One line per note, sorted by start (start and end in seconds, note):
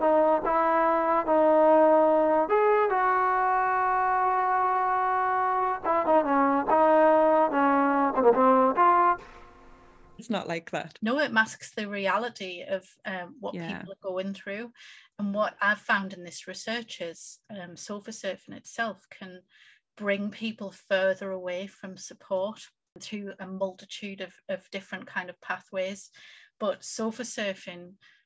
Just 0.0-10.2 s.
0.00 0.42 D#4
0.45 1.26 E4
1.26 2.49 D#4
2.49 2.89 G#4
2.89 5.81 F#4
5.85 6.05 E4
6.05 6.24 D#4
6.24 6.66 C#4
6.70 7.51 D#4
7.51 8.13 C#4
8.15 8.22 C4
8.22 8.32 A#3
8.33 8.75 C4
8.76 9.17 F4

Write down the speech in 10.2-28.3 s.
It's not like that. No, it masks the reality of um, what yeah. people are going through, and what I've found in this research is um, sofa surfing itself can bring people further away from support through a multitude of, of different kind of pathways. But sofa surfing